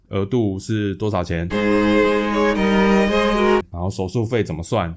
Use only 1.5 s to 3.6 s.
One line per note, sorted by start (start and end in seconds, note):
1.50 2.03 G#2
1.50 3.08 D#4
1.50 2.52 G#4
1.50 2.30 C5
2.03 2.55 G#3
2.32 2.55 C#5
2.54 3.08 G3
2.54 3.07 A#4
2.54 3.61 D#5
3.08 3.61 G#3
3.08 3.35 G#4
3.08 3.35 C5
3.35 3.61 F#4
3.35 3.61 A#4